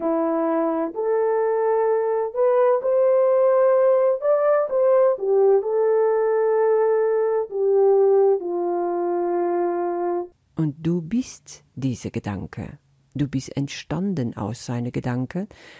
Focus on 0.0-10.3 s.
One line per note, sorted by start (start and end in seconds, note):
0.00 0.93 E4
0.94 2.34 A4
2.34 2.80 B4
2.81 4.21 C5
4.21 4.67 D5
4.69 5.16 C5
5.18 5.62 G4
5.62 7.49 A4
7.50 8.39 G4
8.39 10.27 F4